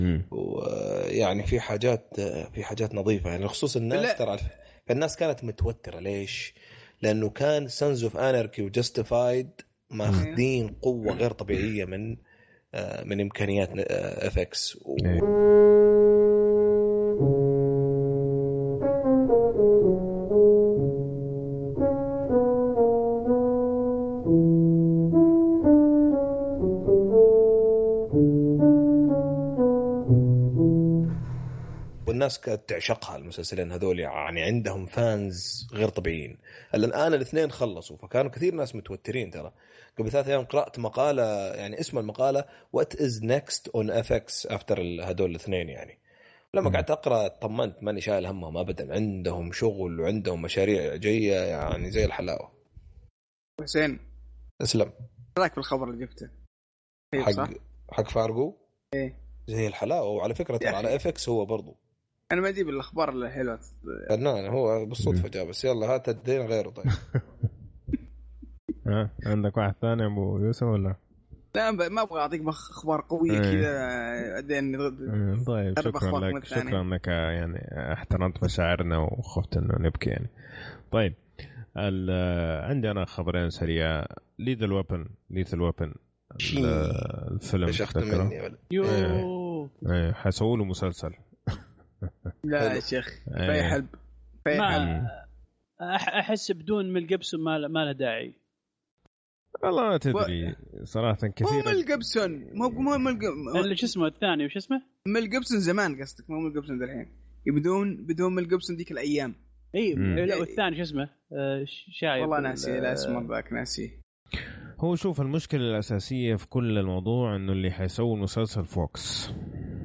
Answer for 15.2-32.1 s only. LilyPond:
\new Staff \with { instrumentName = "tuba" } { \time 4/4 \tempo 4 = 121 gis1 | cis2.~ cis16 cis'8 c'16~ | c'16 ais8 gis8 fis4 gis4 cis8.~ | cis4~ cis16 cis'4 b4 ais8.~ |
ais16 b2 e4.~ e16 | e'4 d'4 cis'4 fis8 g8 | a2 d4 d'4 | cis'4 b4 b,4 e4 | }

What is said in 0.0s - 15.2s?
ويعني في حاجات في حاجات نظيفة يعني خصوص الناس ترى الناس كانت متوترة. ليش؟ لأنه كان Sons of Anarchy و Justified ماخذين قوة غير طبيعية من آه، من إمكانيات FX إيه.